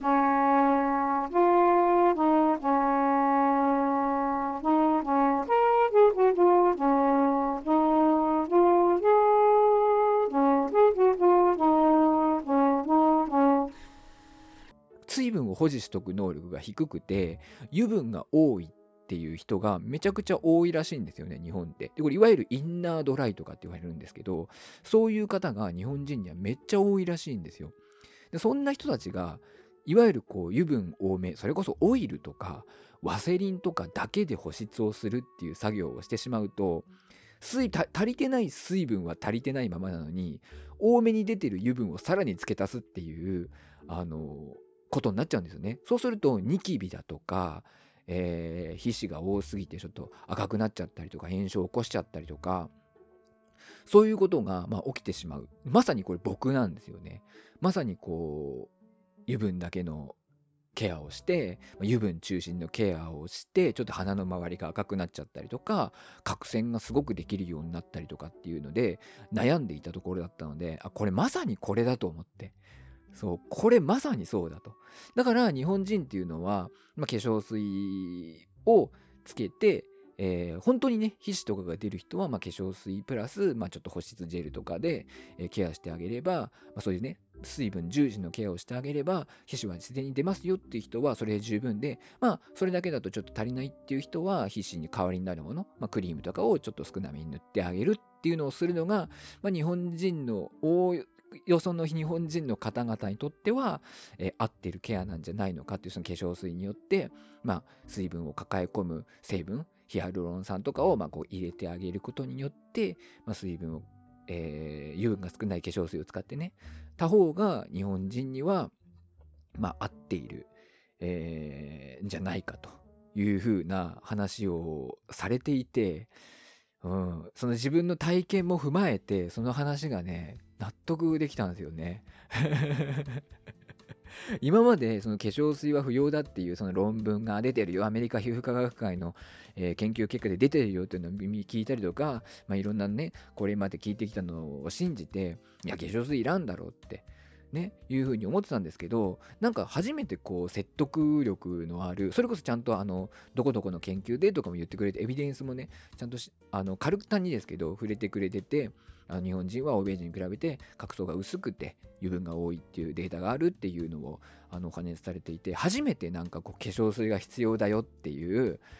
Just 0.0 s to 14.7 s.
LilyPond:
\new Staff \with { instrumentName = "saxophone" } { \time 4/4 \tempo 4 = 140 cis'2. f'4~ | f'4 dis'4 cis'2~ | cis'2~ cis'8. dis'4 cis'16~ | cis'8. ais'4 gis'8 fis'8 f'4 cis'16~ |
cis'4.~ cis'16 dis'2 f'16~ | f'4 gis'2. | cis'4 gis'8 fis'8 f'4 dis'4~ | dis'4 cis'4 dis'4 cis'4 | }